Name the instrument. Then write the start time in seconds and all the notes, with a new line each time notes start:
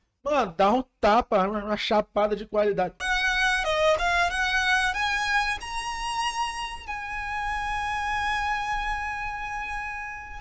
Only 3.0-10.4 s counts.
violin
3.00 F#5
3.64 D#5
3.98 F5
4.30 F#5
4.94 G#5
5.60 A#5
6.86 G#5